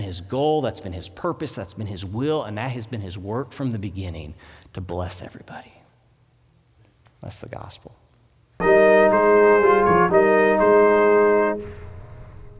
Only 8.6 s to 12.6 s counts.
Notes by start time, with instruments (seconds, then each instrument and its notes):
8.60 tuba G3, trombone D#4, horn A#4, trumpet D#5
9.10 tuba G#3, horn G#4, trumpet C5
9.60 tuba G3, trombone F4
9.84 tuba F3, trumpet C#5
10.10 tuba G3, trombone D#4, horn A#4, trumpet D#5
10.58 tuba G#3, horn G#4, trumpet C5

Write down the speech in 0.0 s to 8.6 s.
his goal, that's been his purpose, that's been his will, and that has been his work from the beginning to bless everybody. That's the gospel.